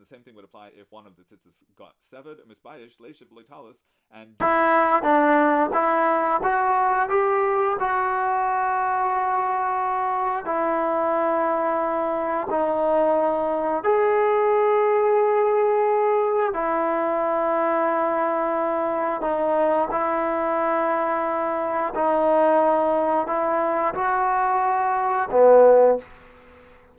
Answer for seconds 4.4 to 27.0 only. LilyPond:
\new Staff \with { instrumentName = "trombone" } { \time 4/4 \tempo 4 = 89 e'4 d'4 e'4 fis'4 | g'4 fis'2.~ | fis'4 e'2. | dis'2 gis'2~ |
gis'2 e'2~ | e'2 dis'4 e'4~ | e'2 dis'2 | e'4 fis'2 b4 | }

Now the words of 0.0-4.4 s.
the same thing would apply if one of the tzitzis got severed, and